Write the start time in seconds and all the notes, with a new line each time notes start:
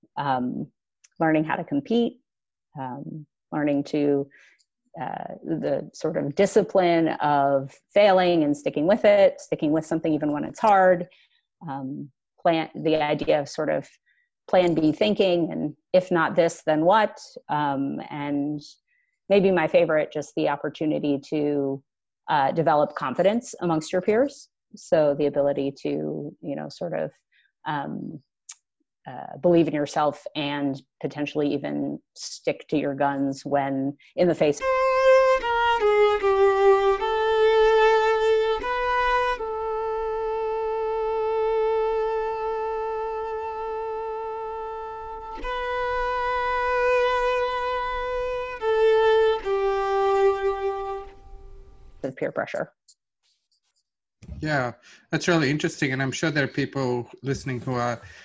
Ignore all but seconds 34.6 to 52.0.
34.60 C5
35.41 A#4
35.80 G#4
36.21 G4
37.00 A4
38.61 B4
39.38 A4
45.42 B4
48.59 A4
49.44 G4